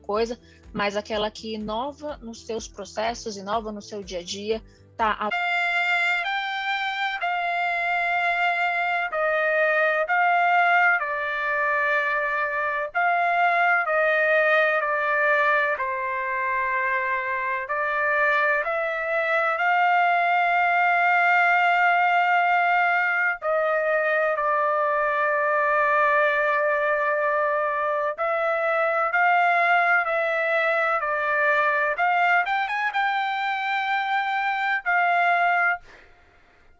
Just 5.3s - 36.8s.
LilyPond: \new Staff \with { instrumentName = "trumpet" } { \time 4/4 \tempo 4 = 63 f''4 g''4 f''2 | dis''4 f''4 d''2 | f''4 dis''4 d''4 c''4~ | c''4 d''4 e''4 f''4~ |
f''2. dis''4 | d''1 | e''4 f''4 e''4 d''4 | f''8 g''16 gis''16 g''2 f''4 | }